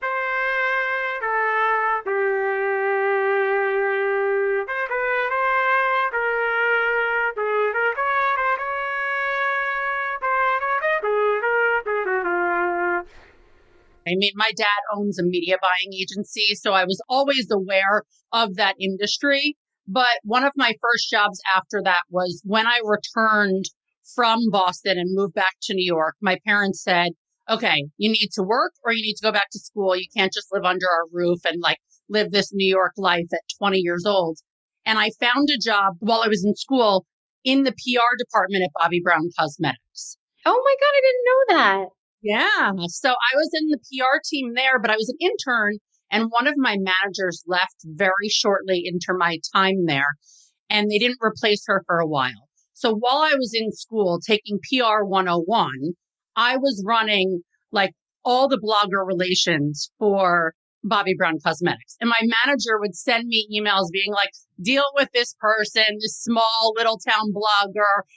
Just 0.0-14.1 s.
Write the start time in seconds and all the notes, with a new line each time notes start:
0.02 C5
1.21 A4
2.06 G4
4.67 C5
4.89 B4
5.30 C5
6.12 A#4
7.36 G#4
7.73 A#4
7.96 C#5
8.36 C5
8.57 C#5
10.21 C5
10.60 C#5
10.81 D#5
11.02 G#4
11.42 A#4
11.86 G#4
12.05 F#4
12.24 F4